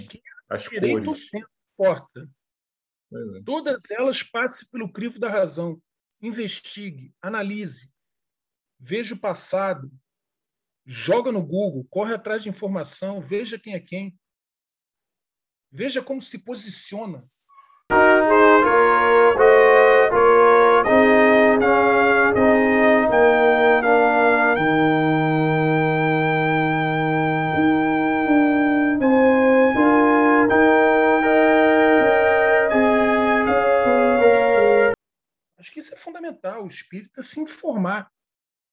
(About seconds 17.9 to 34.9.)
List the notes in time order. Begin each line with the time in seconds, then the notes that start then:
17.90 D#4 F#4 A#4
18.25 G#4 C5
18.61 A#3 F4 A#4 C#5
19.36 A3 F#4 C5 D#5
20.10 A#3 F4 A#4 C#5
20.83 C4 D#4 G#4 D#5
21.60 C#4 F5
22.34 C4 D#4 D#5
23.06 A#3 A#4 G5
23.82 D4 F5
24.55 D#3 D#4 G5
27.54 D#4
28.25 D4
28.99 C4 C5 G#5
29.74 D4 F4 A#4
30.48 D#4 G5
31.22 A#4 D#5
32.00 C#4
32.69 C4 G#4 G#5
33.46 C#4 C#5 F5
33.84 B3
34.19 A#3 A#4
34.55 G#3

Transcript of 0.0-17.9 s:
as cores. Importa. É. Todas elas passem pelo crivo da razão. Investigue, analise, veja o passado, joga no Google, corre atrás de informação, veja quem é quem. Veja como se posiciona.